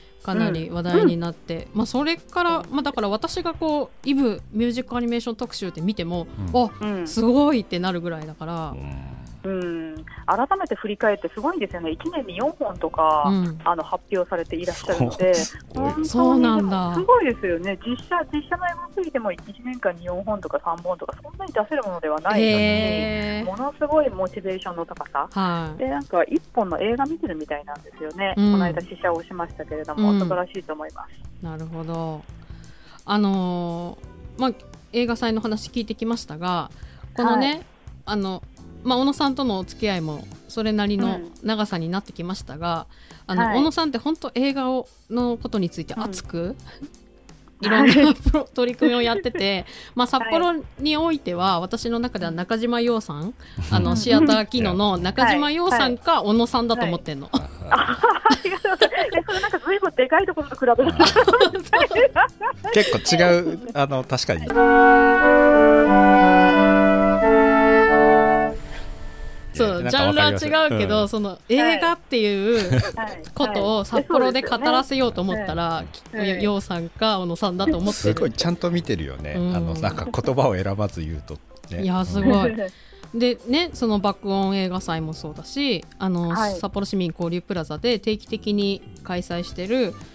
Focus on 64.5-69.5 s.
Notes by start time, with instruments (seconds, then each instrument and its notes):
64.50 bassoon A#3, clarinet C#4, oboe F#4, flute F#5
65.18 bassoon B3, clarinet D4, flute D5
65.52 bassoon A3
65.83 bassoon G3, oboe B4, flute F#5
66.19 bassoon F#3
66.51 bassoon G3, flute E5
67.18 bassoon A3, clarinet C#4, oboe A4
67.84 bassoon D3, clarinet A3, flute F#5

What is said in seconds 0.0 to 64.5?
かなり話題になって、まあそれからまあだから私がこうイブミュージックアニメーション特集って見ても、うん。あうん。すごいってなるぐらいだから、うん、改めて振り返ってすごいんですよね、1年に4本とか、うん。あの発表されていらっしゃるので、そう。なすごいですよね、実写実写の MV でも1年間に4本とか3本とか、そんなに出せるものではないのに、へー。ものすごいモチベーションの高さ。はい。でなんか一本の映画見てるみたいなんですよね、うん。この間試写をしましたけれども、うん。素晴らしいと思います。なるほど。あのーまあ映画祭の話聞いてきましたが、このね、はい。あのまあ小野さんとのお付き合いもそれなりのうん長さになってきましたが、あの、はい。小野さんって本当映画をのことについて熱く、いんろんな取り組みをやってて、 まあ札幌においては私の中では中島洋さん、あのシアター機能の中島洋さんか小野さんだと思ってんの。ありがとうございます。えそれなんかずいぶんでかいところと比べると、結構違う、あの、確かにね。